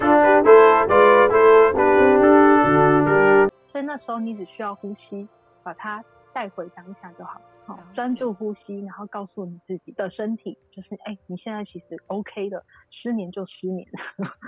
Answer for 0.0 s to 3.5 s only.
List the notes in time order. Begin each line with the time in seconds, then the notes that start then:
0.00 D4 F4 A4
0.22 G4 B4
0.44 A3 E4 A4 C5
0.88 G#3 F4 B4 D5
1.29 A3 E4 A4 C5
1.73 B3 D4 G4 B4
1.98 C4
2.19 D4 A4
2.62 D3 F#4
3.05 G3 G4 A#4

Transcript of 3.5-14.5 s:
所以那时候你只需要呼吸，把它带回当下就好。专注呼吸，然后告诉你自己的身体，就是哎，你现在其实 OK 的，失眠就失眠，